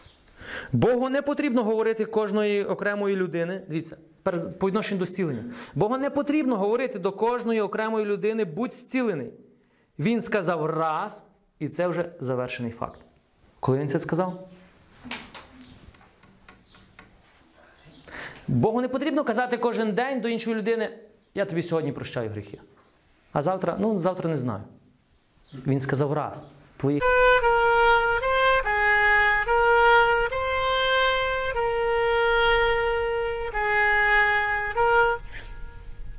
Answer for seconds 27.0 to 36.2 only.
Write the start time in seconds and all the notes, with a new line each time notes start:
27.00 B4
27.41 A#4
28.21 C5
28.64 G#4
29.46 A#4
30.30 C5
31.54 A#4
33.52 G#4
34.75 A#4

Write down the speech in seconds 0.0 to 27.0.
Богу не потрібно говорити кожної окремої людини. Дивіться, по відношенню до зцілення. Богу не потрібно говорити до кожної окремої людини, будь зцілений. Він сказав раз, і це вже завершений факт. Коли він це сказав? Богу не потрібно казати кожен день до іншої людини, я тобі сьогодні прощаю гріхи. А завтра, ну, завтра не знаю. Він сказав раз, твої